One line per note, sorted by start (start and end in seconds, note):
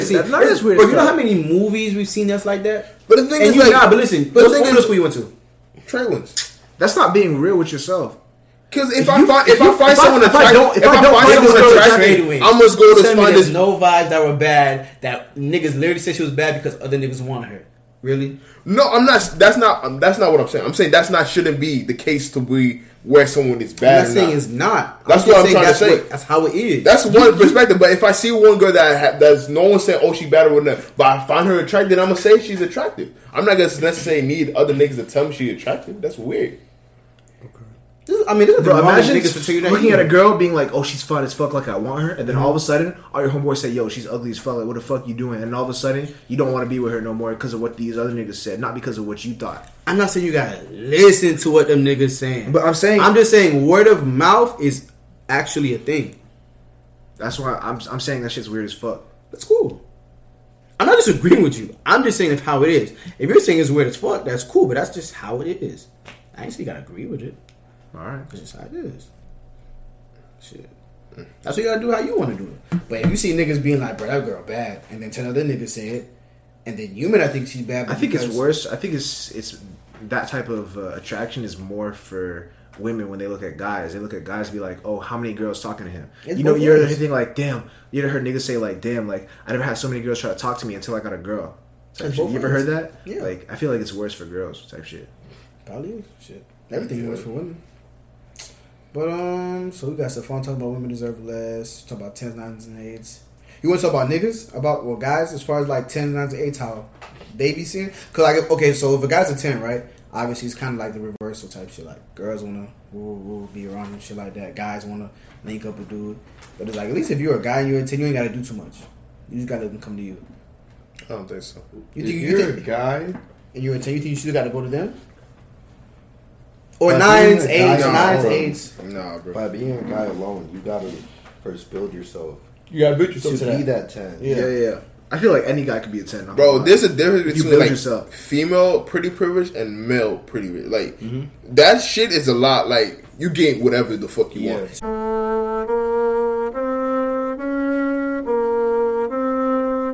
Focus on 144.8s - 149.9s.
144.82 145.66 A3
145.66 146.52 A#3
146.53 147.37 C4
147.37 148.22 C#4
148.25 149.09 A#3
149.09 149.94 C4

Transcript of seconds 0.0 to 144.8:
seen- That's not as weird Bro, you know how many movies we've seen that's like that? But the thing And is, you like, nah, but listen, but what the thing middle is, school you went to? Trailings. That's not being real with yourself. Because if, If I find if if, I find someone if I don't- if I don't find someone attractive, I must go to find this. no vibes that were bad that niggas literally said she was bad because other niggas wanted her. Really? No, I'm not. That's not. um, That's not what I'm saying. I'm saying that's not shouldn't be the case to be where someone is bad. I'm not saying not. it's not. That's just what I'm saying trying to that's say. what- that's how it is. That's one perspective. But if I see one girl that ha- that's no one saying, "Oh, she better with that," but I find her attractive, then I'm gonna say she's attractive. I'm not gonna necessarily need other niggas to tell me she's attractive. That's weird. This is- I mean, this is Bro, imagine niggas for taking looking at a girl being like, "Oh, she's fun as fuck," like I want her, and then all Mm-hmm. of a sudden, all your homeboys say, "Yo, she's ugly as fuck." Like, what the fuck you doing? And all of a sudden, you don't want to be with her no more because of what these other niggas said, not because of what you thought. I'm not saying you gotta listen to what them niggas saying. But I'm saying I'm just saying word of mouth is actually a thing. that's why I'm I'm saying that shit's weird as fuck. That's cool. I'm not disagreeing with you. I'm just saying it's how it is. If you're saying it's weird as fuck, that's cool, but that's just how it is. I actually gotta agree with it. All right. That's just how it is. Shit. That's what you gotta do how you wanna do it. But if you see niggas being like, bro, that girl bad, and then ten other niggas say it, and then you may not think she's bad, but I think it's worse. I think it's it's that type of uh, attraction is more for women when they look at guys. They look at guys and be like, "Oh, how many girls talking to him?" It's you know, you're ways. thinking like, "Damn." You ever heard niggas say like, "Damn," like I never had so many girls try to talk to me until I got a girl. Type It's shit. You ever heard that? Yeah. Like I feel like it's worse for girls. Type shit. Probably is. Shit. Everything worse for women. But um, so we got some fun talking about women deserve less. Talk about tens, nines, and eights. You want to talk about niggas? About well, guys, as far as like tens, nines, and eights, how they be seen? Cause like okay, so if a guy's a ten, right? Obviously, it's kind of like the reversal type shit. Like girls wanna woo, woo, be around him, shit like that. Guys wanna link up with dude. But it's like at least if you're a guy and you're a ten, you ain't gotta do too much. You just gotta let them come to you. I don't think so. You If think you you're a think guy, and you're a ten, you think you still gotta go to them? Or By nines, being a guy eights, nines, eights. Nah, bro. by being a guy alone, you gotta first build yourself You gotta build yourself to be that ten. Yeah. Yeah, yeah. I feel like any guy could be a ten. not Bro, gonna there's a difference You between build like yourself. female pretty privilege and male pretty privilege. Like Mm-hmm. that shit is a lot. Like you get whatever the fuck you Yeah. want.